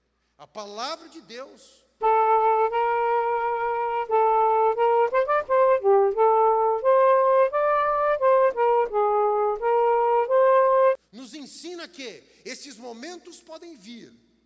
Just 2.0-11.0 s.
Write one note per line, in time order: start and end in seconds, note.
2.01 2.70 A4
2.70 4.08 A#4
4.08 4.75 A4
4.75 5.09 A#4
5.11 5.25 C5
5.25 5.43 D5
5.48 5.79 C5
5.79 6.14 G4
6.14 6.82 A4
6.82 7.50 C5
7.50 8.18 D5
8.18 8.53 C5
8.54 8.88 A#4
8.89 9.58 G#4
9.59 10.27 A#4
10.27 10.95 C5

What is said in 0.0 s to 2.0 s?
a palavra de Deus